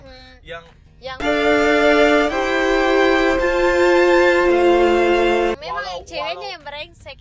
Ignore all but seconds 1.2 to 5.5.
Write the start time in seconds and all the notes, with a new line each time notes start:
1.20 D4 A4 D5 F5
2.29 E4 G4 C5 G5
3.39 F4 A5
4.48 A3 F5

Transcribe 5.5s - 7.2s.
memang Walau- yang ceweknya walau- yang brengsek